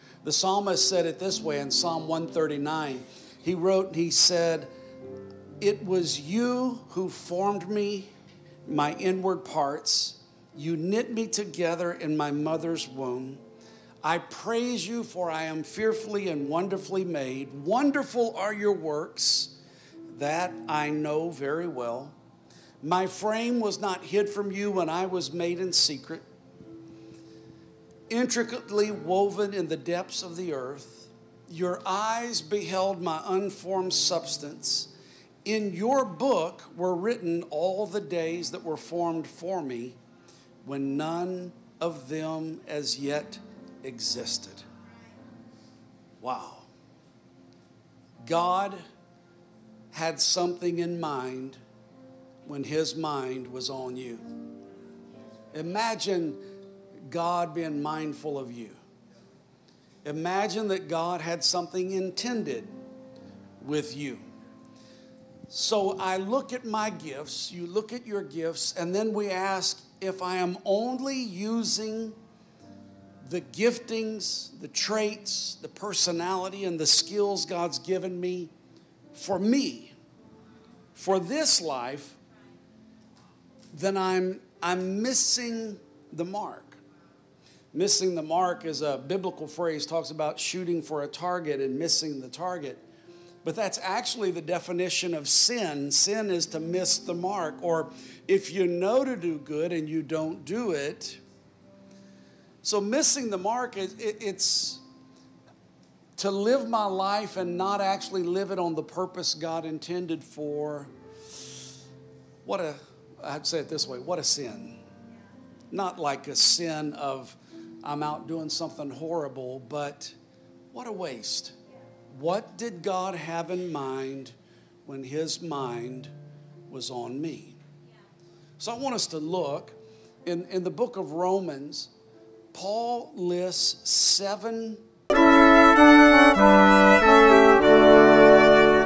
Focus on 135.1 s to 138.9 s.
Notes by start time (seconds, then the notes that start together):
135.10 C#4 E4 A4 E5
135.75 D4 F#5
136.07 C#4
136.34 G3 D4 B4 E5
136.99 A3 C#4 A4
137.30 G4
137.57 D3 A3 F#4 D5